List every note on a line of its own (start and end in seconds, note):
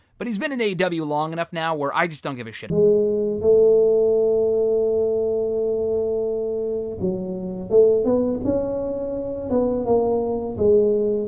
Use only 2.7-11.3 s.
2.70 3.41 G#3
3.41 6.98 A3
7.01 7.70 F#3
7.70 8.04 A3
8.04 8.40 B3
8.44 9.50 C#4
9.50 9.85 B3
9.85 10.56 A#3
10.57 11.28 G#3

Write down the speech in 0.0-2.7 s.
but he's been in AEW long enough now where I just don't give a shit